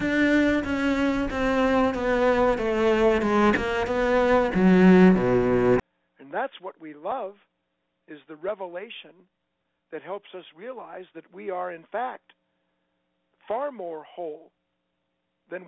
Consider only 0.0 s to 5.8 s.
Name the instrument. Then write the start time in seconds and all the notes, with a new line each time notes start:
cello
0.00 D4
0.64 C#4
1.30 C4
1.94 B3
2.58 A3
3.21 G#3
3.56 A#3
3.86 B3
4.54 F#3
5.15 B2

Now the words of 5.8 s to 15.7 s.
And that's what we love is the revelation that helps us realize that we are in fact far more whole than